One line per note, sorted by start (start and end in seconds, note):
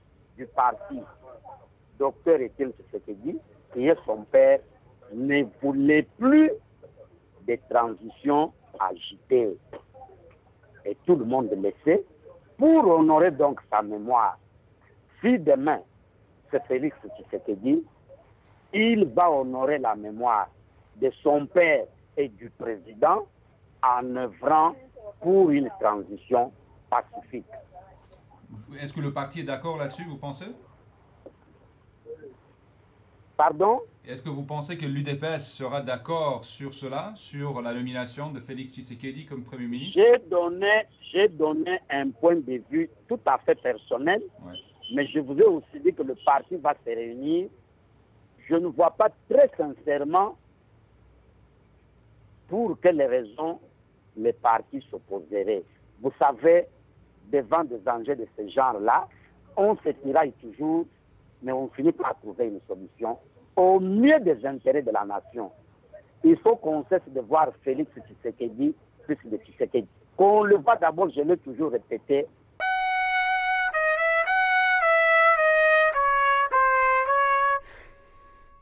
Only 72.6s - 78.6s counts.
72.60 73.71 F#5
73.73 73.96 D#5
73.96 74.24 E5
74.26 74.81 F#5
74.81 75.36 E5
75.37 75.92 D#5
75.93 76.49 C#5
76.51 77.06 C5
77.06 77.61 C#5